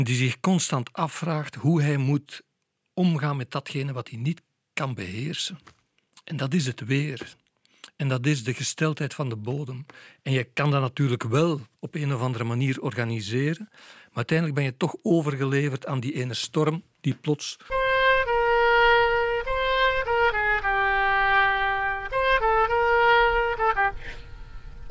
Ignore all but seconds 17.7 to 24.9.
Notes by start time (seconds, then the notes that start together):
17.70 C5
18.26 A#4
19.46 C5
20.05 A#4
20.32 G#4
20.62 G4
22.11 C5
22.40 A4
22.68 A#4
23.58 A4
23.75 G4